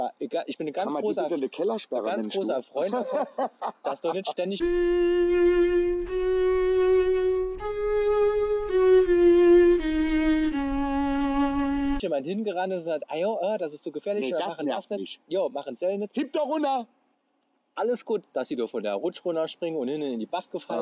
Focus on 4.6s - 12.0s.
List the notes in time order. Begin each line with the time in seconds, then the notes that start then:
4.60 F4
6.07 F#4
7.59 G#4
8.69 F#4
9.05 F4
9.79 D#4
10.52 C#4